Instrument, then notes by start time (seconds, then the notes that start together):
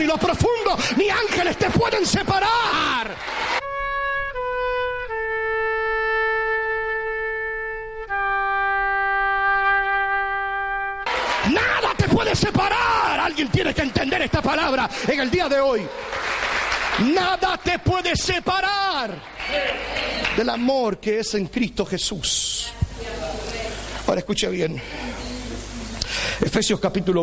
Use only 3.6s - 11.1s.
oboe
3.60 C#5
4.33 B4
5.08 A4
8.08 G4